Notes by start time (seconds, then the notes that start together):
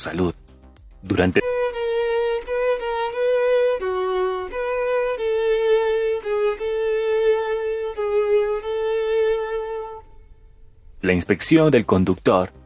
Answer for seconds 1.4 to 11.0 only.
1.40 B4
1.73 A#4
2.46 B4
2.79 A#4
3.12 B4
3.79 F#4
4.51 B4
5.17 A4
6.23 G#4
6.58 A4
7.95 G#4
8.62 A4